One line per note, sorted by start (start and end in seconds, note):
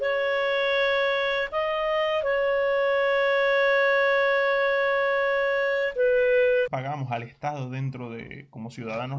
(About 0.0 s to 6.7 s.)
0.00 1.48 C#5
1.51 2.23 D#5
2.23 5.93 C#5
5.95 6.68 B4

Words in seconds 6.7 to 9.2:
pagamos al Estado dentro de, como ciudadanos